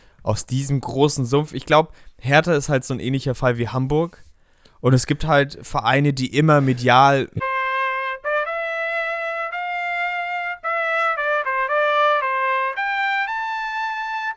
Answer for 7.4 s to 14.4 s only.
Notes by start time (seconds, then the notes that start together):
7.40 C5
8.24 D5
8.45 E5
9.51 F5
10.63 E5
11.16 D5
11.45 C5
11.68 D5
12.21 C5
12.76 G5
13.27 A5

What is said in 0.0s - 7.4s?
aus diesem großen Sumpf, ich glaube, Hertha ist halt so ein ähnlicher Fall wie Hamburg. Und es gibt halt Vereine, die immer medial ja.